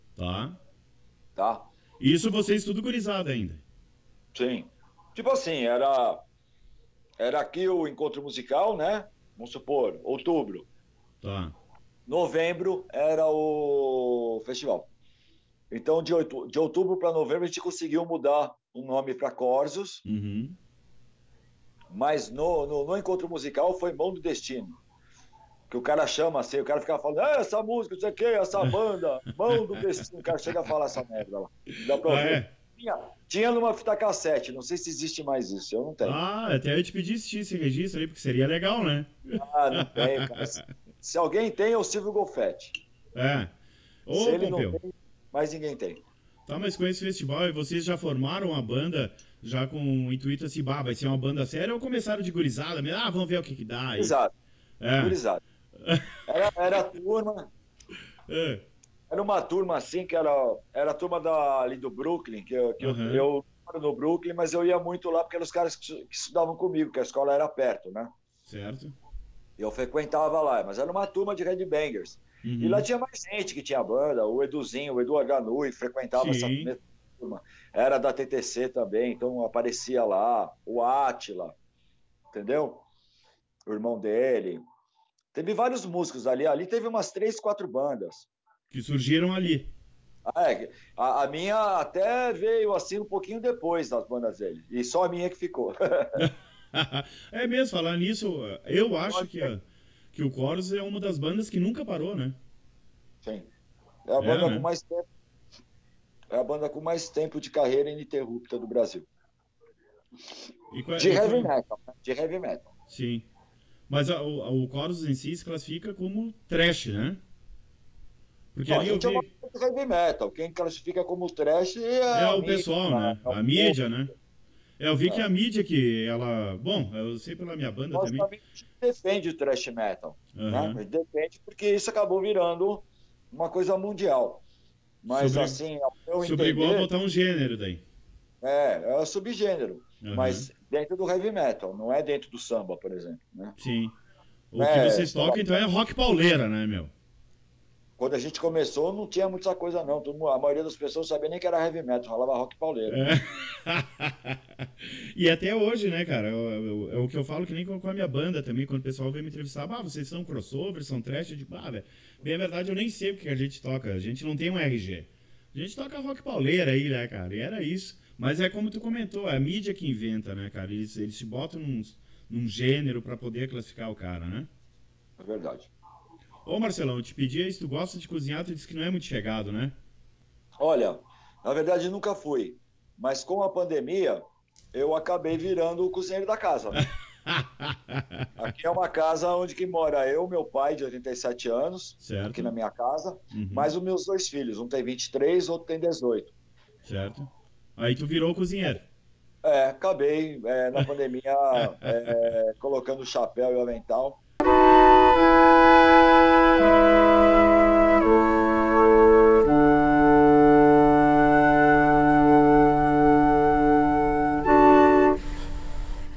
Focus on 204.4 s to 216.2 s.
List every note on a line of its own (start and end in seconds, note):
204.40 205.14 D#4
204.40 205.11 F#4
204.40 208.00 B4
204.40 205.15 A5
205.14 206.57 E4
205.14 209.43 E4
205.14 206.57 G#5
206.57 208.02 G#3
206.57 208.00 E5
208.00 209.43 A3
208.00 215.14 A4
208.00 209.43 C#5
209.43 214.43 D3
209.43 214.43 D4
209.43 214.43 F#5
214.43 215.17 D4
214.43 215.15 F#4
214.43 215.15 A5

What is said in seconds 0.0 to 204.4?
Tá. Tá. Isso vocês tudo gurizado ainda. Sim. Tipo assim, era era aqui o encontro musical, né? Vamos supor, outubro. Tá. Novembro era o festival. Então, de, de outubro para novembro, a gente conseguiu mudar o nome para Corsos. Uhum. Mas no, no, no, encontro musical foi Mão do Destino que o cara chama assim, o cara fica falando, ah, essa música, não sei o que, essa banda, mão do destino, o cara chega a falar essa merda lá. Dá pra ah, é? tinha, tinha numa fita cassete, não sei se existe mais isso, eu não tenho. Ah, até eu te pedi tinha esse registro aí, porque seria legal, né? Ah, não tem, cara. Se alguém tem, é o Silvio Golfetti. É. Ô, se ele Pompeu. não tem, mais ninguém tem. Tá, mas com esse festival, vocês já formaram a banda já com o intuito assim, bah, vai ser uma banda séria ou começaram de gurizada? Ah, vamos ver o que que dá. Gurizada. É. Gurizada. Era, era a turma. É. Era uma turma assim que era, era a turma da, ali do Brooklyn, que, eu, que uhum. eu, eu moro no Brooklyn, mas eu ia muito lá porque eram os caras que, que estudavam comigo, que a escola era perto, né? Certo. Eu frequentava lá, mas era uma turma de headbangers. Uhum. E lá tinha mais gente que tinha banda, o Eduzinho, o Edu Aganui frequentava Sim. essa turma. Era da TTC também, então aparecia lá, o Atila, entendeu? O irmão dele. Teve vários músicos ali. Ali teve umas três, quatro bandas. Que surgiram ali. Ah, é, a, a, minha até veio assim um pouquinho depois das bandas dele. E só a minha que ficou. é mesmo, falar nisso, eu acho que, a, que o Chorus é uma das bandas que nunca parou, né? Sim. É a é, banda é, né? com mais tempo. É a banda com mais tempo de carreira ininterrupta do Brasil. Qual, de heavy metal. Né? De heavy metal. Sim. Mas a, o, o Chorus em si se classifica como trash, né? Porque ali eu vi... é heavy metal. Quem classifica como trash é, é o mídia, pessoal, né? É a mídia, né? É, eu vi é. que a mídia que ela. Bom, eu sei pela minha banda Nós também. defende o thrash metal. Uhum. Né? Defende porque isso acabou virando uma coisa mundial. Mas Sobre... assim, eu Se obrigou a botar um gênero daí. É, é subgênero. Uhum. Mas dentro do heavy metal, não é dentro do samba, por exemplo. Né? Sim. O é, que vocês tocam, então, é rock pauleira, né, meu? Quando a gente começou, não tinha muita coisa, não. a maioria das pessoas sabia nem que era heavy metal, rolava rock pauleira. É. e até hoje, né, cara? É o que eu falo que nem com a minha banda também, quando o pessoal vem me entrevistar, ah, vocês são crossover, são trash, eu digo, ah, velho, bem a verdade eu nem sei o que a gente toca, a gente não tem um RG. A gente toca rock pauleira aí, né, cara? E era isso. Mas é como tu comentou, é a mídia que inventa, né, cara? Eles, eles se botam num, num gênero para poder classificar o cara, né? É verdade. Ô Marcelão, eu te pedi se tu gosta de cozinhar, tu disse que não é muito chegado, né? Olha, na verdade nunca fui. Mas com a pandemia, eu acabei virando o cozinheiro da casa. Né? aqui é uma casa onde que mora eu, meu pai de 87 anos, certo. aqui na minha casa, uhum. mais os meus dois filhos. Um tem 23, outro tem 18. Certo. Aí tu virou cozinheiro. É, acabei é, na pandemia é, colocando o chapéu e o avental.